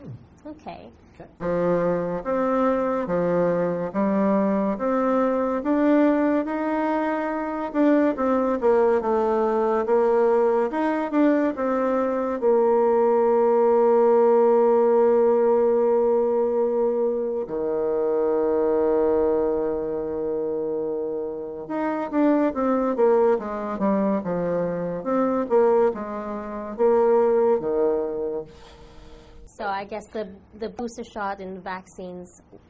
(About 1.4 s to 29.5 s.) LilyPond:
\new Staff \with { instrumentName = "bassoon" } { \time 4/4 \tempo 4 = 71 f4 c'4 f4 g4 | c'4 d'4 dis'4. d'8 | c'8 ais8 a4 ais4 dis'8 d'8 | c'4 ais2.~ |
ais2. dis4~ | dis1 | dis'8 d'8 c'8 ais8 gis8 g8 f4 | c'8 ais8 gis4 ais4 dis4 | }